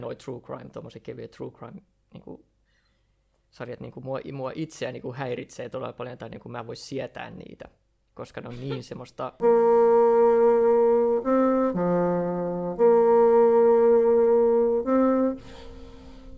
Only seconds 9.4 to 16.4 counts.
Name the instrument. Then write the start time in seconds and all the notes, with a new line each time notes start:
bassoon
9.40 A#3
11.23 C4
11.73 F3
12.77 A#3
14.84 C4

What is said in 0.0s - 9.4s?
noi true crime, tommoset kevyet true crime niinku, sarjat niinku mua, mua itseä niinku häiritsee todella paljon, tai niinku mä en voi sietää niitä, koska ne on niin semmoista,